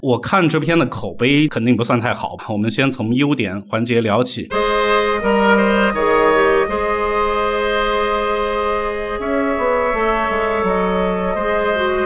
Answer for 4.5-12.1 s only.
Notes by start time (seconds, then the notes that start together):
4.50 G#3 G#4 C5 D#5
5.20 G3 A#4
5.57 C5
5.93 D#3 G#4 C#5
6.33 G4
6.68 G#3 G#4 C5
9.19 C#4 C#5 E5
9.58 B3
9.93 A3 A4
10.29 G#3
10.63 F#3 D#5
11.34 G#3 G#4 C5
11.75 F#4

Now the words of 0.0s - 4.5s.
我看这片的口碑肯定不算太好吧。我们先从优点环节聊起。